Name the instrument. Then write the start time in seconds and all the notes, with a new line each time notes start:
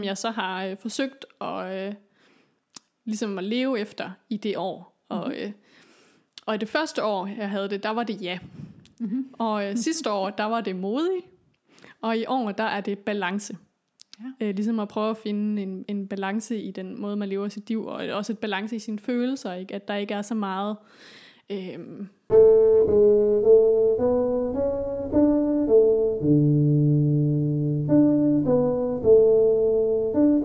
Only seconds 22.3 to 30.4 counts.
tuba
22.30 A3
22.87 G#3
23.42 A3
23.98 B3
24.54 C#4
25.12 D4
25.67 A3
26.20 D3
27.88 D4
28.45 B3
29.03 A3
30.14 D4